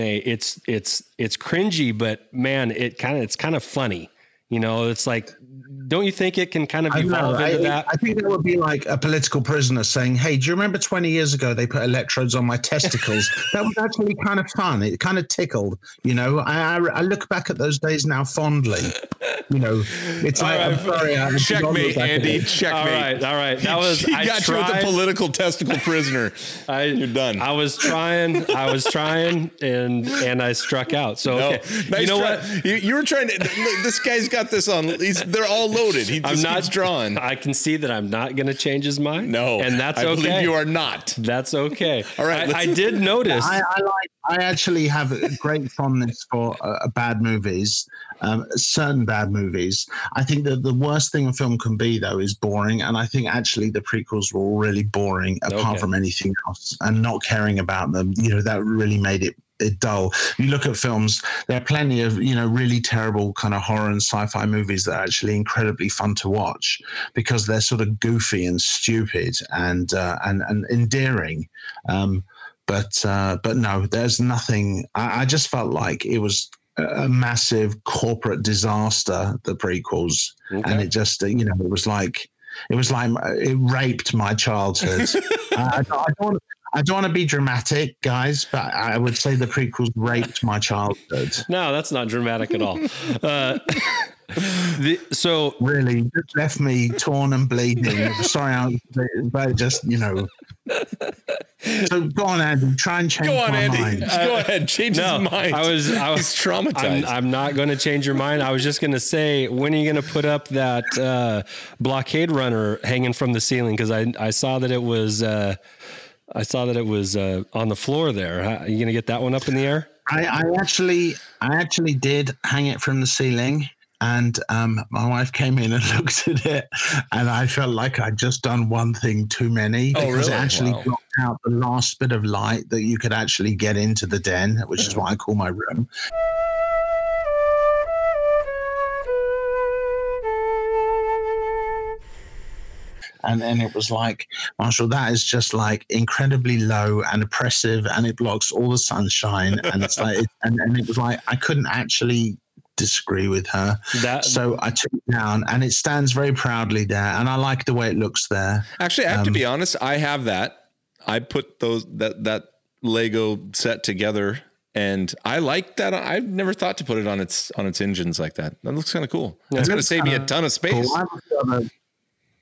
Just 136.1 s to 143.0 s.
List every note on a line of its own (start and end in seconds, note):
136.10 137.24 E5
137.24 137.84 D5
137.85 138.13 E5
138.13 138.43 D5
138.44 139.04 C#5
139.05 140.22 B4
140.22 142.00 A4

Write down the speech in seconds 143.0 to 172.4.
and then it was like, Marshall, that is just like incredibly low and oppressive, and it blocks all the sunshine, and it's like, and, and it was like I couldn't actually disagree with her. That So I took it down, and it stands very proudly there, and I like the way it looks there. Actually, I have to Um, be honest. I have that. I put those that that Lego set together, and I like that. I've never thought to put it on its on its engines like that. That looks kind of cool. It's going to save me a ton of space. Cool. I was gonna-